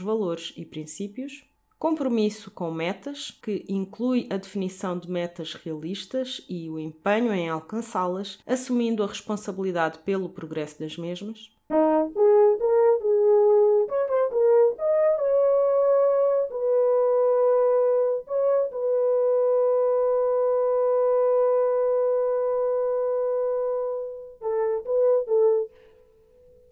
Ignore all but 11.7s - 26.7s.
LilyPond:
\new Staff \with { instrumentName = "horn" } { \time 4/4 \tempo 4 = 137 dis'4 gis'4 ais'4 gis'4~ | gis'4 cis''8 c''8 ais'4 dis''4 | cis''2. b'4~ | b'2. cis''4 |
b'1~ | b'1~ | b'1~ | b'4 a'4 b'4 a'4 | }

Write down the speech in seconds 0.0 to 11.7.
valores e princípios compromisso com metas, que inclui a definição de metas realistas e o empenho em alcançá-las, assumindo a responsabilidade pelo progresso das mesmas,